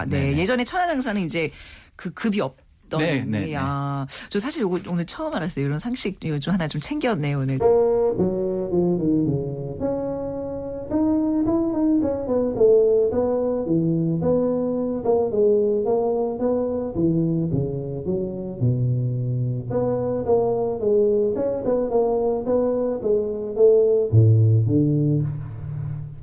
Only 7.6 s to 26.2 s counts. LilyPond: \new Staff \with { instrumentName = "tuba" } { \time 4/4 \tempo 4 = 109 ais4 fis4 f8 dis8 cis4 | cis'2 dis'4 e'8 dis'8 | cis'8 b8 a4 b4 e4 | b4. ais8 gis4 ais4 |
b4 e4 cis4 fis4 | b,2 b4 ais4 | gis4 cis'8 b8 ais4 b4 | gis4 a4 a,4 d4 | }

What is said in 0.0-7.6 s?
그렇죠. 네. 예전에 천하장사는 이제 그 급이 없 있던. 네, 네, 네. 아, 저 사실 요거 오늘 처음 알았어요. 이런 상식 요즘 하나 좀 챙겼네요, 오늘.